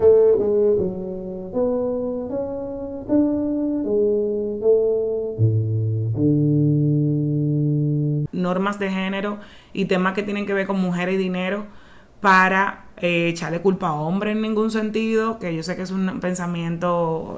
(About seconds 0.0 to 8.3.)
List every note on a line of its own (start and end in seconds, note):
0.00 0.37 A3
0.39 0.77 G#3
0.78 1.53 F#3
1.53 2.29 B3
2.29 3.06 C#4
3.08 3.84 D4
3.84 4.61 G#3
4.61 5.38 A3
5.38 6.15 A2
6.15 8.26 D3